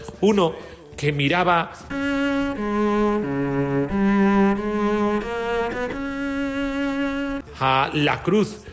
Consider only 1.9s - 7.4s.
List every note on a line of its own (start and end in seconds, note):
1.90 2.56 C#4
2.56 3.22 G#3
3.22 3.89 C#3
3.89 4.56 G3
4.56 5.21 G#3
5.21 5.71 A#3
5.72 5.89 B3
5.92 7.41 C#4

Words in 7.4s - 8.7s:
a la cruz